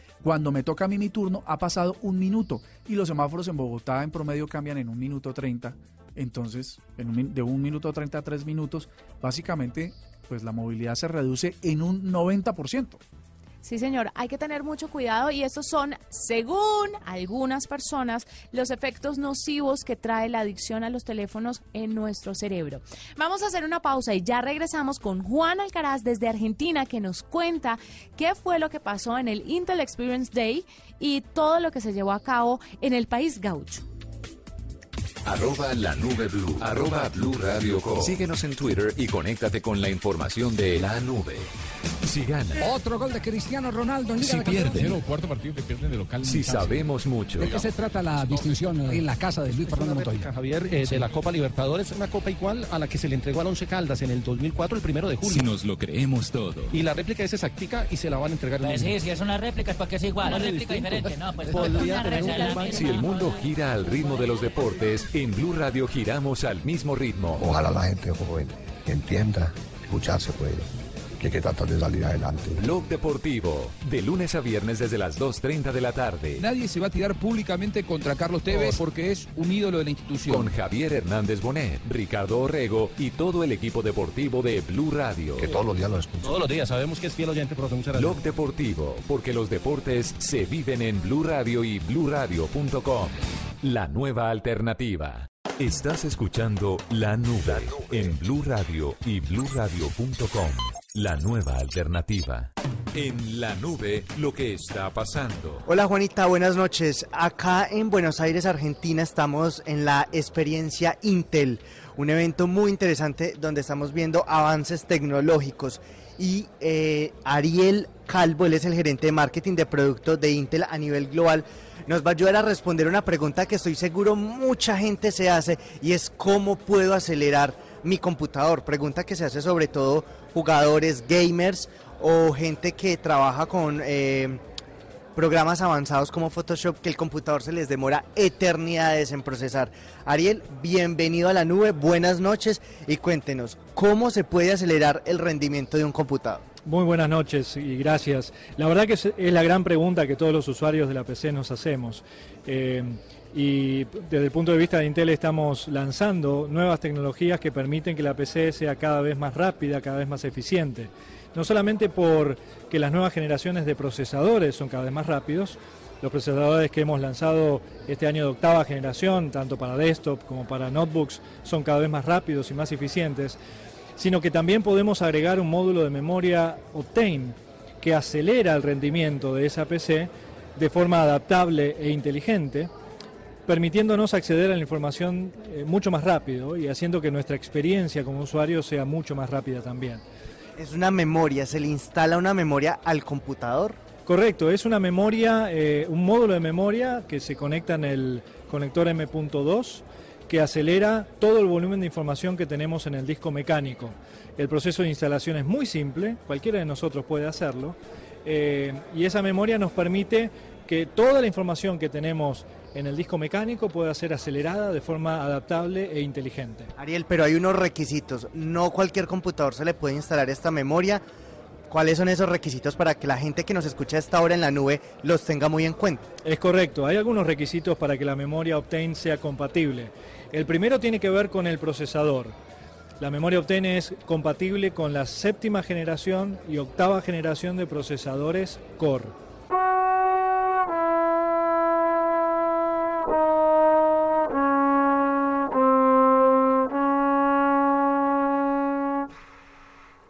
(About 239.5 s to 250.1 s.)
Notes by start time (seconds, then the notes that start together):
239.50 F#4
240.67 E4
243.09 D#4
244.31 C#4
245.53 C4
246.69 C#4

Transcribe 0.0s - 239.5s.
Cuando me toca a mí mi turno, ha pasado un minuto y los semáforos en Bogotá en promedio cambian en un minuto 30. Entonces, en un de un minuto 30 a tres minutos, básicamente, pues la movilidad se reduce en un 90%. Sí, señor, hay que tener mucho cuidado y estos son, según algunas personas, los efectos nocivos que trae la adicción a los teléfonos en nuestro cerebro. Vamos a hacer una pausa y ya regresamos con Juan Alcaraz desde Argentina que nos cuenta qué fue lo que pasó en el Intel Experience Day y todo lo que se llevó a cabo en el país gaucho. Arroba la nube blue. Arroba blue radio com. Síguenos en Twitter y conéctate con la información de la nube. Si gana. Otro gol de Cristiano Ronaldo en Liga Si de pierde. Campeones. cuarto partido que pierden de local. Si sabemos mucho. ¿De qué se trata la distinción en la casa de Luis Fernando Montoya? Javier, eh, de la Copa Libertadores, una copa igual a la que se le entregó al Once Caldas en el 2004, el primero de julio. Si nos lo creemos todo. Y la réplica es exactica y se la van a entregar Pues sí, si es una réplica es porque es igual. Una réplica diferente, no, pues Podría una tener un. Si el mundo gira al ritmo de los deportes, en Blue Radio giramos al mismo ritmo. Ojalá la gente joven entienda, escucharse puede, que hay que tratar de salir adelante. Blog Deportivo, de lunes a viernes desde las 2.30 de la tarde. Nadie se va a tirar públicamente contra Carlos Tevez porque es un ídolo de la institución. Con Javier Hernández Bonet, Ricardo Orrego y todo el equipo deportivo de Blue Radio. Que todos los días lo escuchen. Todos los días sabemos que es fiel oyente, pero. Blog Deportivo, porque los deportes se viven en Blue Radio y bluradio.com. La nueva alternativa. Estás escuchando La Nube en Blue Radio y bluradio.com. La nueva alternativa. En La Nube, lo que está pasando. Hola Juanita, buenas noches. Acá en Buenos Aires, Argentina, estamos en la experiencia Intel, un evento muy interesante donde estamos viendo avances tecnológicos. Y eh, Ariel Calvo, él es el gerente de marketing de productos de Intel a nivel global, nos va a ayudar a responder una pregunta que estoy seguro mucha gente se hace y es cómo puedo acelerar mi computador. Pregunta que se hace sobre todo jugadores, gamers o gente que trabaja con eh, programas avanzados como Photoshop que el computador se les demora eternidades en procesar. Ariel, bienvenido a la nube, buenas noches y cuéntenos, ¿cómo se puede acelerar el rendimiento de un computador? Muy buenas noches y gracias. La verdad que es, la gran pregunta que todos los usuarios de la PC nos hacemos. Eh, y desde el punto de vista de Intel estamos lanzando nuevas tecnologías que permiten que la PC sea cada vez más rápida, cada vez más eficiente. No solamente por que las nuevas generaciones de procesadores son cada vez más rápidos, los procesadores que hemos lanzado este año de octava generación, tanto para desktop como para notebooks, son cada vez más rápidos y más eficientes, sino que también podemos agregar un módulo de memoria Optane que acelera el rendimiento de esa PC de forma adaptable e inteligente, permitiéndonos acceder a la información eh, mucho más rápido y haciendo que nuestra experiencia como usuario sea mucho más rápida también. Es una memoria, se le instala una memoria al computador. Correcto, es una memoria, eh, un módulo de memoria que se conecta en el conector M.2 que acelera todo el volumen de información que tenemos en el disco mecánico. El proceso de instalación es muy simple, cualquiera de nosotros puede hacerlo, eh, y esa memoria nos permite que toda la información que tenemos en el disco mecánico pueda ser acelerada de forma adaptable e inteligente. Ariel, pero hay unos requisitos. No cualquier computador se le puede instalar esta memoria. ¿Cuáles son esos requisitos para que la gente que nos escucha a esta hora en la nube los tenga muy en cuenta? Es correcto, hay algunos requisitos para que la memoria Optane sea compatible. El primero tiene que ver con el procesador. La memoria Optane es compatible con la séptima generación y octava generación de procesadores Core.